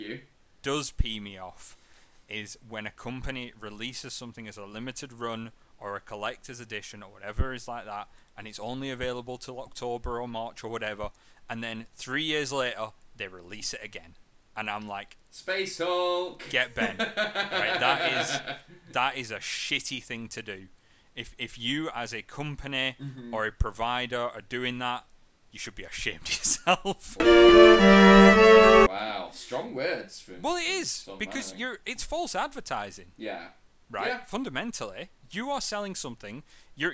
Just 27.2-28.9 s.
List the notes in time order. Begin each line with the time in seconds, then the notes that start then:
27.20 A#3 F4 D5
27.51 A3
27.78 G3 A#4 E5
28.32 A3 A4 C#5
28.62 G4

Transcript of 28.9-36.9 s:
Wow, strong words. From Well, it is because you're it's false advertising, Yeah. right? Yeah. Fundamentally, you are selling something. You're